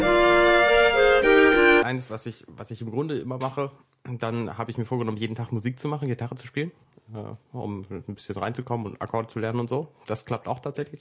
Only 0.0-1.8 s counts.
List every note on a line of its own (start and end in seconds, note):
0.00 1.22 A#3
0.00 0.64 F4
0.00 0.92 D5
0.00 1.21 F5
0.64 0.93 A#4
0.93 1.23 G#4
0.93 1.23 C5
1.22 1.52 D#4
1.22 1.53 G4
1.22 1.83 A#4
1.22 1.83 G5
1.53 1.83 D4
1.53 1.83 F4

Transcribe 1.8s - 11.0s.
eines, was ich, was ich im Grunde immer mache. Und dann habe ich mir vorgenommen, jeden Tag Musik zu machen, Gitarre zu spielen, äh, um ein bisschen reinzukommen und Akkorde zu lernen und so. Das klappt auch tatsächlich.